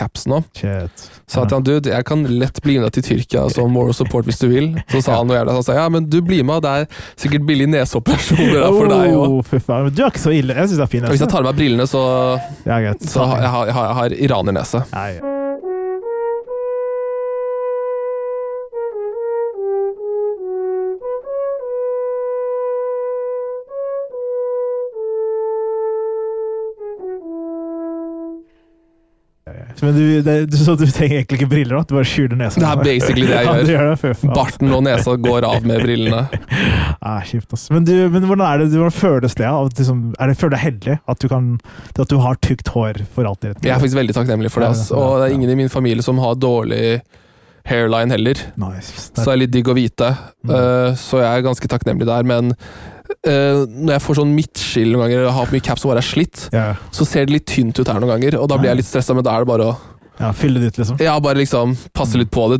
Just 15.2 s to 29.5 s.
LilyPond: \new Staff \with { instrumentName = "horn" } { \time 4/4 \tempo 4 = 145 cis'4 fis'4 ais'4 b'4~ | b'1~ | b'8 ais'8 gis'8 ais'4 g'4 gis'8~ | gis'8 fis'4. b'8 cis''4 b'8~ |
b'1~ | b'8 cis''4 b'2 a'8~ | a'1 | gis'8 fis'8 e'2. | }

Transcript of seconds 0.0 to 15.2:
capsen. Shit. Sa til han, du, jeg kan lett bli med deg til Tyrkia som moral support hvis du vil. Så sa han noe jævlig, han sa ja, men du blir med, det er sikkert billig neseoperasjoner for deg òg. Oh. Du er ikke så ille. Jeg syns det er fint. Hvis jeg tar av meg brillene, så, ja, så har jeg, har, jeg, har, iranernese.